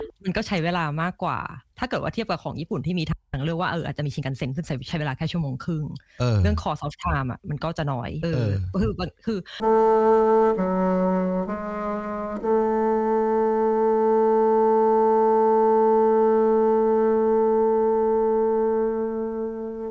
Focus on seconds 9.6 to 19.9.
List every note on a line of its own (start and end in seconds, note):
9.60 10.54 A3
10.57 11.46 F#3
11.46 12.40 G#3
12.41 19.91 A3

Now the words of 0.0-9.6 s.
มันก็ใช้เวลามากกว่าถ้าเกิดว่าเทียบกับของญี่ปุ่นที่มีทางเลือกว่าเอออาจจะมีชินกันเซ็นซึ่งใช้เวลาแค่ชั่วโมงครึ่ง เออเรื่อง cost of time อะมันก็จะน้อยเอเอออคือ คือ